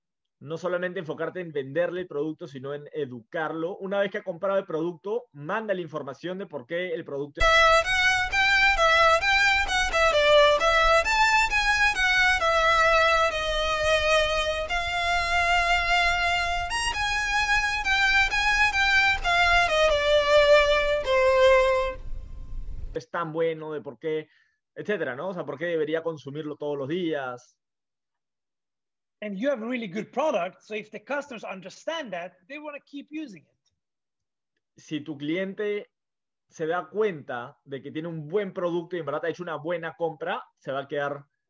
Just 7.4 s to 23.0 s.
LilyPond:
\new Staff \with { instrumentName = "violin" } { \time 4/4 \tempo 4 = 132 e''4 fis''4 g''4 e''4 | g''4 fis''8 e''8 d''4 e''4 | a''4 gis''4 fis''4 e''4~ | e''4 dis''2. |
f''1~ | f''8 ais''8 gis''2 g''4 | gis''4 g''4 f''4 dis''8 d''8~ | d''2 c''2 | }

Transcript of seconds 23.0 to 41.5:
es tan bueno, de por qué, etcétera, ¿no? O sea, por qué debería consumirlo todos los días. And you have a really good product. So if the customers understand that, they want to keep using it. Si tu cliente se da cuenta de que tiene un buen producto y en verdad ha hecho una buena compra, se va a quedar